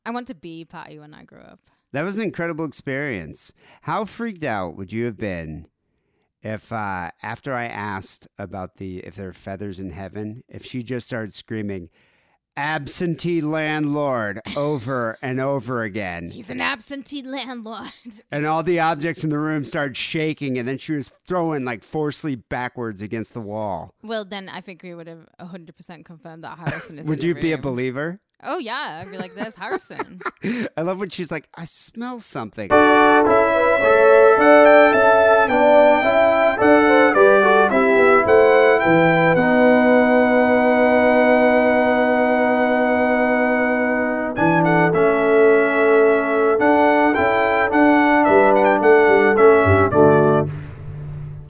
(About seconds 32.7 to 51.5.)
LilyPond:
<<
  \new Staff \with { instrumentName = "trumpet" } { \time 4/4 \tempo 4 = 108 d''4 e''2 fis''8 g''8 | a''4 g''2 fis''4 | d''4 e''4 fis''4 g''4 | fis''1~ |
fis''1~ | fis''4 gis''8 fis''8 e''2~ | e''4 fis''4 g''4 fis''4 | e''8 fis''16 g''16 fis''4 e''4 d''4 | }
  \new Staff \with { instrumentName = "horn" } { \time 4/4 a'4. b'8 cis''4 d''4 | e''4 d''4 e''4 d''8 c''8 | b'8 a'8 g'4 c''4 b'4~ | b'1~ |
b'1~ | b'4. a'2~ a'8~ | a'1 | b'4 a'4. g'8 fis'4 | }
  \new Staff \with { instrumentName = "trombone" } { \time 4/4 fis'4 e'4 a'2~ | a'4 d'4 e'4 a'4 | g'8 fis'8 e'2. | dis'1~ |
dis'1~ | dis'4 d'4 cis'2~ | cis'4 d'4 e'4 d'4~ | d'2 cis'4 a4 | }
  \new Staff \with { instrumentName = "tuba" } { \time 4/4 d'4 cis'4 a4 d'4 | cis'4 b4 cis'4 d'4 | g4 c'8 b8 a4 e4 | b1~ |
b1~ | b4 e4 a2~ | a4 d'4 cis'4 d'4 | g4 a8 g8 a8 g,8 d4 | }
>>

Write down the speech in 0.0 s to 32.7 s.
I want to be Patty when I grow up. That was an incredible experience. How freaked out would you have been if, uh, after I asked about the if there are feathers in heaven, if she just started screaming, "Absentee landlord" over and over again, He's an absentee landlord. and all the objects in the room started shaking, and then she was throwing like forcefully backwards against the wall. well, then I think we would have 100% confirmed that Harrison is Would you be a believer? Oh, yeah. I'd be like, there's Harrison. I love when she's like, I smell something.